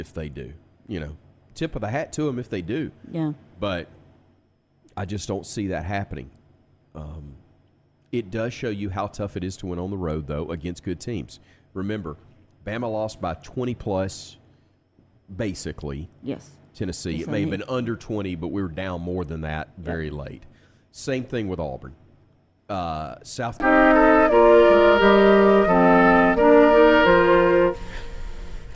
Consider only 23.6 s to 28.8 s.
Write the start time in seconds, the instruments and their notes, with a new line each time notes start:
23.60 bassoon C4, clarinet D#4, oboe G4, flute D#5
23.94 oboe A4
24.29 bassoon A#3, clarinet F4, oboe A#4, flute D5
24.69 bassoon G#3
24.97 bassoon G3, clarinet G4, flute D#5
25.66 bassoon F3, clarinet C4, oboe A4
26.34 bassoon A#3, clarinet D4, oboe A#4, flute D5
26.71 clarinet D#4
27.04 bassoon F3, clarinet F4, flute C5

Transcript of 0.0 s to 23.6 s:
if they do. You know, tip of the hat to them if they do. Yeah. But I just don't see that happening. Um, it does show you how tough it is to win on the road, though, against good teams. Remember, Bama lost by 20 plus, basically. Yes. Tennessee. Yes, it may have been under 20, but we were down more than that very late. Same thing with Auburn. Uh, South